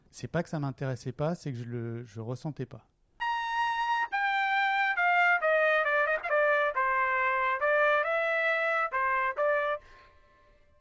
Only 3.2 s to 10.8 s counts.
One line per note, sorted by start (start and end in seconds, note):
3.20 4.08 A#5
4.11 4.96 G5
4.96 5.40 F5
5.41 5.84 D#5
5.84 6.06 D5
6.06 6.17 D#5
6.23 6.29 F5
6.29 6.73 D5
6.75 7.60 C5
7.60 8.03 D5
8.03 8.91 E5
8.92 9.35 C5
9.37 9.80 D5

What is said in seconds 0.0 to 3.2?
C'est pas que ça m'intéressait pas, c'est que je le je ressentais pas.